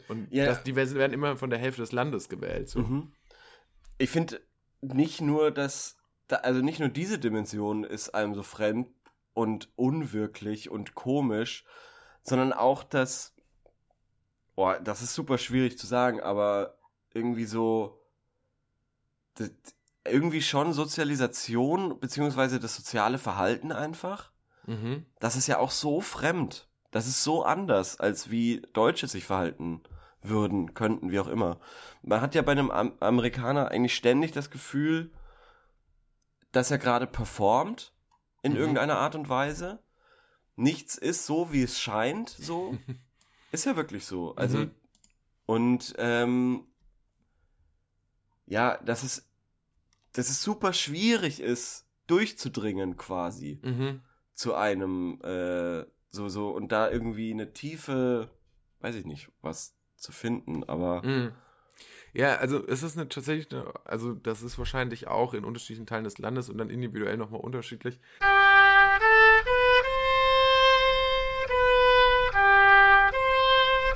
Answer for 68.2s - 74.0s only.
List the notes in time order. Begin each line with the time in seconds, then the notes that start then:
68.21 G4
69.00 A4
69.46 B4
69.83 C5
71.49 B4
72.33 G4
73.12 C5